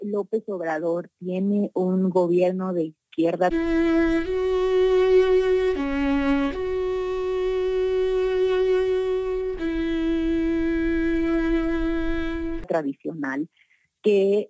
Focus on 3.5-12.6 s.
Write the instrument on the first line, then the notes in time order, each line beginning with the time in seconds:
viola
3.50 E4
4.25 F#4
5.75 C#4
6.52 F#4
9.58 E4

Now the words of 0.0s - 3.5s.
López Obrador tiene un gobierno de izquierda